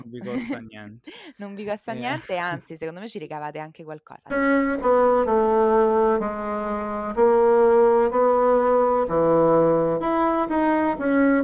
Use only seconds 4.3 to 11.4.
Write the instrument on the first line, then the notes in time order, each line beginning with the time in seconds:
bassoon
4.30 C#4
4.82 B3
5.25 A3
6.19 G#3
7.15 A#3
8.11 B3
9.08 E3
10.00 E4
10.49 D#4
10.98 C#4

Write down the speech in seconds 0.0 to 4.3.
Non vi costa niente. non vi costa eh. niente, anzi, secondo me ci ricavate anche qualcosa.